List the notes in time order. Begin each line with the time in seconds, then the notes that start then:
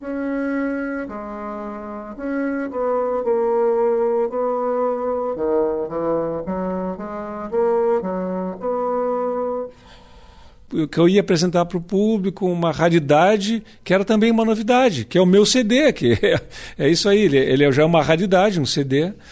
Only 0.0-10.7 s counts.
0.00 C#4
1.08 G#3
2.16 C#4
2.70 B3
3.23 A#3
4.29 B3
5.35 D#3
5.88 E3
6.45 F#3
6.96 G#3
7.50 A#3
8.01 F#3
8.60 B3